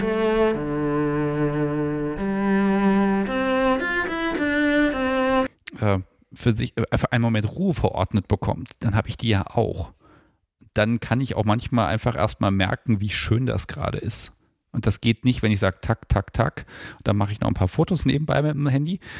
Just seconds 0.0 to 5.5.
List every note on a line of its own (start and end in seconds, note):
0.00 0.54 A3
0.54 2.17 D3
2.17 3.26 G3
3.27 3.80 C4
3.80 4.07 F4
4.08 4.35 E4
4.38 4.92 D4
4.92 5.47 C4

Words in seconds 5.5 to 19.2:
äh, für sich äh, einfach einen Moment Ruhe verordnet bekommt, dann habe ich die ja auch. Dann kann ich auch manchmal einfach erstmal merken, wie schön das gerade ist. Und das geht nicht, wenn ich sage, tak, tak, tak. Dann mache ich noch ein paar Fotos nebenbei mit dem Handy.